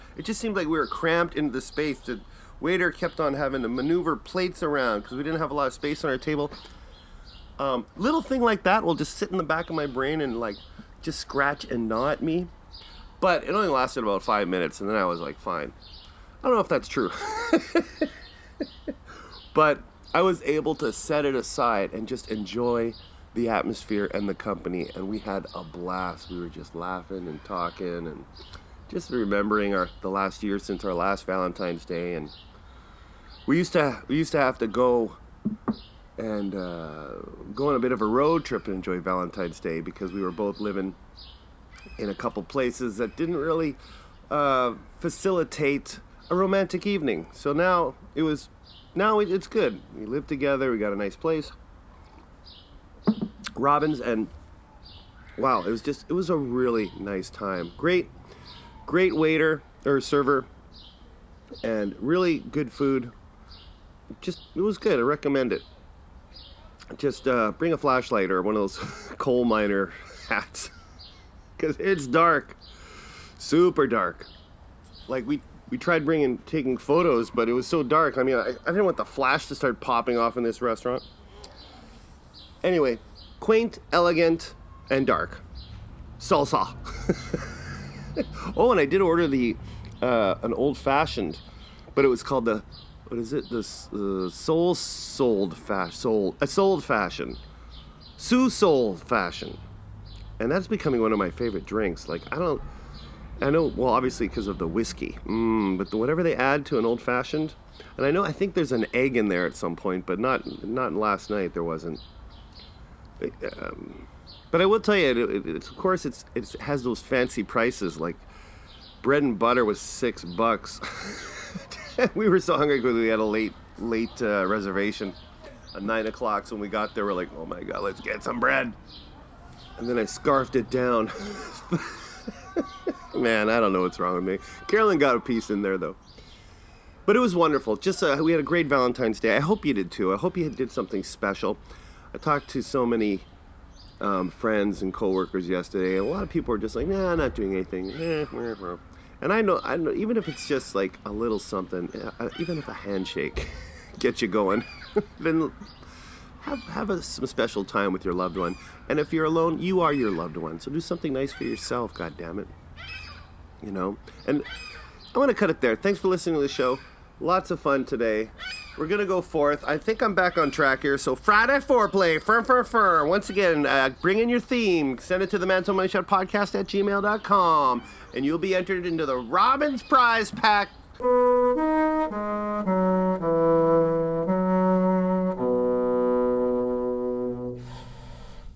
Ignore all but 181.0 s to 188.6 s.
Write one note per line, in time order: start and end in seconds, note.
181.00 181.55 B3
181.55 182.09 D#4
182.10 182.64 G#3
182.64 183.19 F#3
183.19 184.26 E3
184.26 185.35 F#3
185.35 187.54 B2